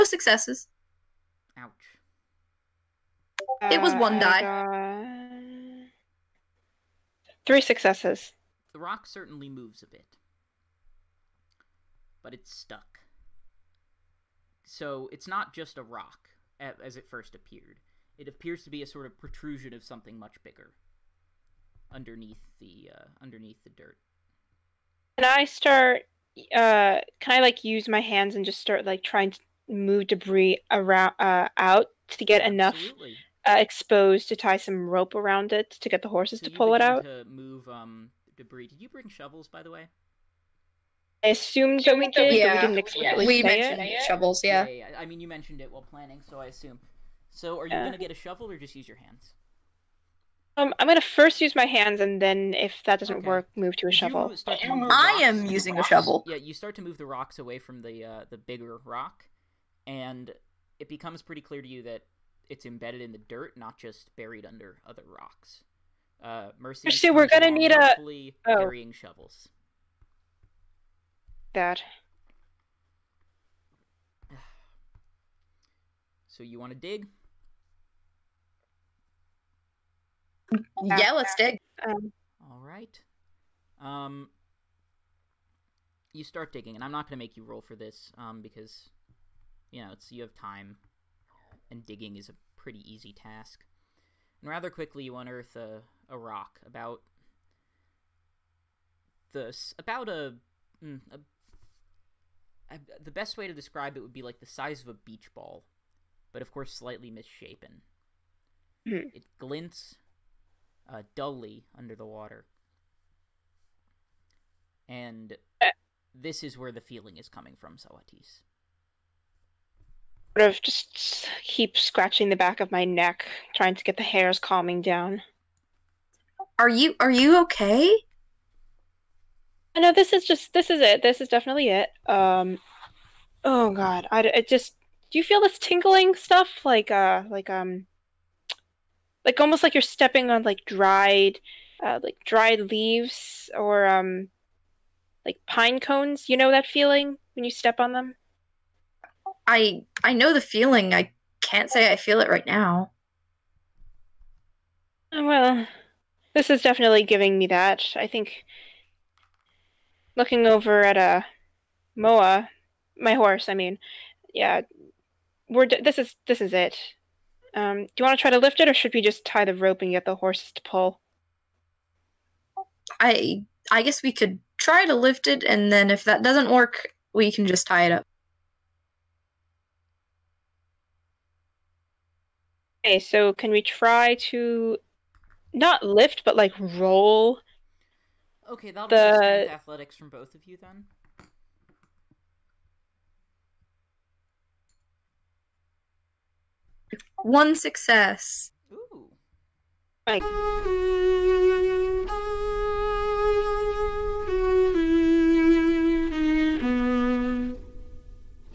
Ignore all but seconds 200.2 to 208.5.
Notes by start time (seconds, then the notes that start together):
200.20 G#4
200.65 F#4
202.08 G#4
204.27 F#4
204.74 E4
206.11 D#4
206.61 B3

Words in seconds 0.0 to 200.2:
successes. Ouch. It was one Uh, die. got Three successes. The rock certainly moves a bit, but it's stuck. So it's not just a rock as it first appeared. It appears to be a sort of protrusion of something much bigger underneath the uh, underneath the dirt. Can I start? Uh, can I like use my hands and just start like trying to move debris around uh, out to get enough uh, exposed to tie some rope around it to get the horses So to you pull it out? to move um, debris. Did you bring shovels, by the way? I assumed that we did, but we Yeah. didn't explicitly we say mentioned it. shovels, yeah. yeah, yeah. I mean, you mentioned it while planning, so I assume. So, are you Yeah. gonna get a shovel or just use your hands? Um, I'm gonna first use my hands, and then if that doesn't Okay. work, move to a you shovel. to I am using a shovel. Yeah, you start to move the rocks away from the uh, the bigger rock, and it becomes pretty clear to you that it's embedded in the dirt, not just buried under other rocks. Uh, Mercy, Actually, we're gonna need a- helpfully oh. carrying shovels. That. So you want to dig? Yeah, let's dig. Um, All right. Um, you start digging, and I'm not going to make you roll for this, um, because you know it's you have time, and digging is a pretty easy task. And rather quickly, you unearth a a rock about the s- about a, mm, a, a the best way to describe it would be like the size of a beach ball, but of course slightly misshapen. Hmm. It glints uh, dully under the water. And Eh. this is where the feeling is coming from, Sawatis. Sort of just keep scratching the back of my neck, trying to get the hairs calming down. Are you are you okay? I know this is just this is it. This is definitely it. Um, oh god, I it just do you feel this tingling stuff like uh like um like almost like you're stepping on like dried uh like dried leaves or um like pine cones. You know that feeling when you step on them? I I know the feeling. I can't say I feel it right now. Well, this is definitely giving me that. I think looking over at uh, Moa, my horse. I mean, yeah, we're this is this is it. Um, do you want to try to lift it, or should we just tie the rope and get the horses to pull? I I guess we could try to lift it and then if that doesn't work, we can just tie it up. Okay, so can we try to not lift, but like roll? Okay, that'll be The- strength athletics from both of you then. One success. Ooh. My